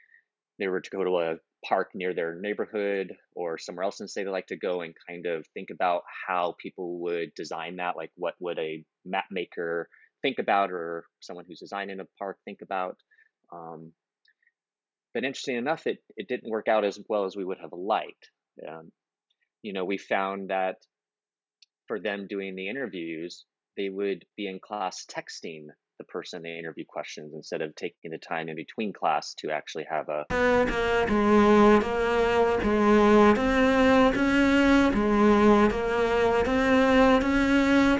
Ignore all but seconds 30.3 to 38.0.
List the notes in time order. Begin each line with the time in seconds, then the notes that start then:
30.30 B3
30.69 A#3
31.08 G#3
31.81 A#3
32.63 G#3
33.36 C4
34.15 C#4
34.93 G#3
35.70 A#3
36.45 C4
37.21 C#4